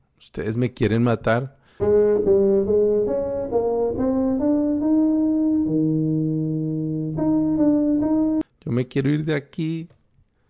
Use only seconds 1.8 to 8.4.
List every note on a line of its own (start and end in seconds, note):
1.80 2.20 G#3
2.25 2.66 G3
2.66 3.06 G#3
3.06 3.49 C#4
3.51 3.94 A#3
3.97 4.39 C4
4.39 4.80 D4
4.80 5.66 D#4
5.66 7.16 D#3
7.17 7.57 D#4
7.57 8.00 D4
8.01 8.41 D#4